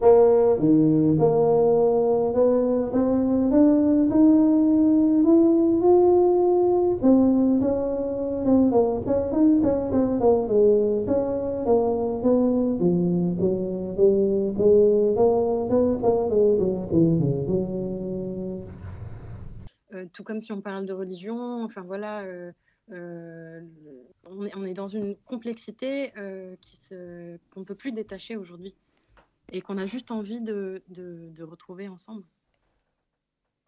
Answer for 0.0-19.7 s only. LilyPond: \new Staff \with { instrumentName = "tuba" } { \time 4/4 \tempo 4 = 103 ais4 dis4 ais2 | b4 c'4 d'4 dis'4~ | dis'4 e'4 f'2 | c'4 cis'4. c'8 ais8 cis'8 |
dis'8 cis'8 c'8 ais8 gis4 cis'4 | ais4 b4 f4 fis4 | g4 gis4 ais4 b8 ais8 | gis8 fis8 e8 cis8 fis2 | }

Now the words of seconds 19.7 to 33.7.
euh, tout comme si on parle de religion, enfin voilà, on, est, dans une complexité qui se- qu'on ne peut plus détacher aujourd'hui et qu'on a juste envie de- de retrouver ensemble.